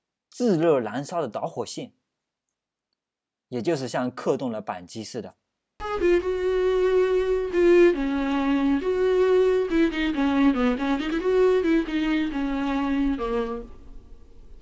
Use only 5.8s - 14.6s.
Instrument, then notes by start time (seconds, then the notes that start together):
viola
5.80 G#4
6.01 F4
6.20 F#4
7.53 F4
7.93 C#4
8.81 F#4
9.70 E4
9.91 D#4
10.14 C#4
10.54 B3
10.78 C#4
11.00 D#4
11.11 E4
11.20 F#4
11.63 E4
11.87 D#4
12.31 C#4
13.18 A#3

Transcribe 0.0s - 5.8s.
炙热燃烧的导火线，也就是像刻动了扳机似的，